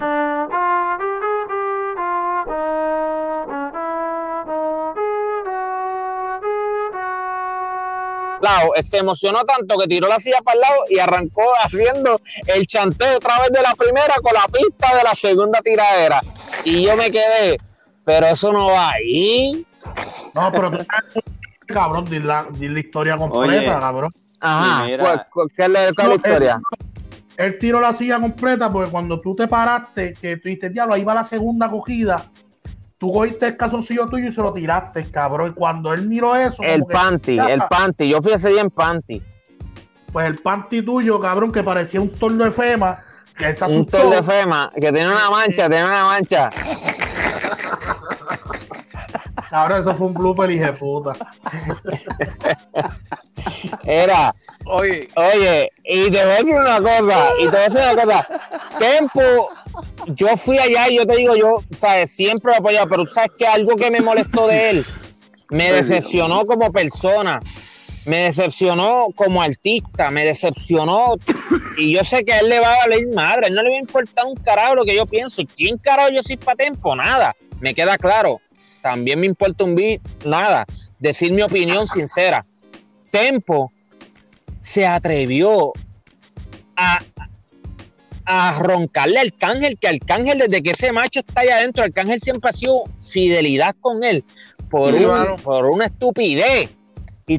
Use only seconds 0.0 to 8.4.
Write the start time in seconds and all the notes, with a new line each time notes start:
0.00 D4
0.51 F4
0.99 G4
1.21 G#4
1.48 G4
1.96 F4
2.49 D#4
3.49 C#4
3.73 E4
4.46 D#4
4.95 G#4
5.44 F#4
6.42 G#4
6.92 F#4